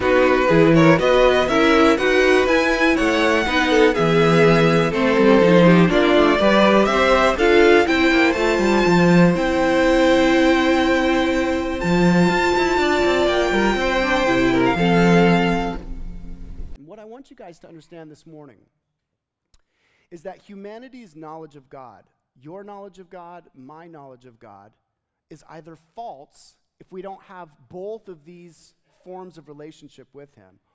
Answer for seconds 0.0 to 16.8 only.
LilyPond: <<
  \new Staff \with { instrumentName = "violin" } { \time 4/4 \tempo 4 = 122 b'4. cis''8 dis''4 e''4 | fis''4 gis''4 fis''2 | e''2 c''2 | d''2 e''4 f''4 |
g''4 a''2 g''4~ | g''1 | a''2. g''4~ | g''4.~ g''16 f''2~ f''16 | }
  \new Staff \with { instrumentName = "violin" } { \time 4/4 fis'4 gis'8 ais'8 b'4 ais'4 | b'2 cis''4 b'8 a'8 | gis'2 a'4. g'8 | f'4 b'4 c''4 a'4 |
c''1~ | c''1~ | c''2 d''4. ais'8 | c''4. ais'8 a'2 | }
  \new Staff \with { instrumentName = "viola" } { \time 4/4 dis'4 e'4 fis'4 e'4 | fis'4 e'2 dis'4 | b2 c'4 dis'4 | d'4 g'2 f'4 |
e'4 f'2 e'4~ | e'1 | f'1~ | f'8 d'8 e'4 c'2 | }
  \new Staff \with { instrumentName = "cello" } { \time 4/4 b4 e4 b4 cis'4 | dis'4 e'4 a4 b4 | e2 a8 g8 f4 | ais8 a8 g4 c'4 d'4 |
c'8 ais8 a8 g8 f4 c'4~ | c'1 | f4 f'8 e'8 d'8 c'8 ais8 g8 | c'4 c4 f2 | }
>>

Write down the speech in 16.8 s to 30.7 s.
And what I want you guys to understand this morning is that humanity's knowledge of God, your knowledge of God, my knowledge of God, is either false if we don't have both of these forms of relationship with Him,